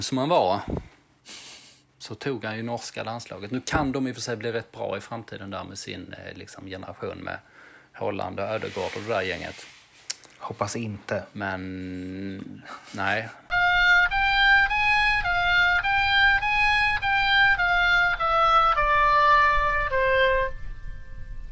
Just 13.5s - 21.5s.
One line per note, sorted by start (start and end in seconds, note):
13.50 14.08 F5
14.10 14.69 G5
14.69 15.24 G#5
15.24 15.82 F5
15.83 16.41 G5
16.41 16.99 G#5
17.01 17.58 G5
17.58 18.16 F5
18.19 18.76 E5
18.76 19.90 D5
19.90 20.48 C5